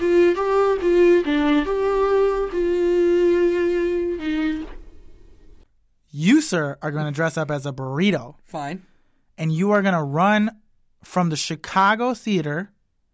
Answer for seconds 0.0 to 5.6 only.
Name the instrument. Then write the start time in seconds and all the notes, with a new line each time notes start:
viola
0.00 F4
0.35 G4
0.81 F4
1.25 D4
1.65 G4
2.52 F4
4.19 D#4